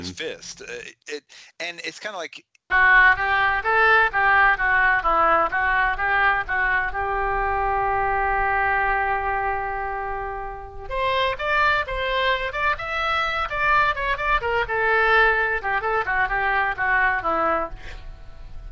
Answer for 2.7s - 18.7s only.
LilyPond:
\new Staff \with { instrumentName = "oboe" } { \time 4/4 \tempo 4 = 128 fis'4 g'4 a'4 g'4 | fis'4 e'4 fis'4 g'4 | fis'4 g'2.~ | g'1~ |
g'4. c''4 d''4 c''8~ | c''4 d''8 e''4. d''4 | cis''8 d''8 ais'8 a'2 g'8 | a'8 fis'8 g'4 fis'4 e'4 | }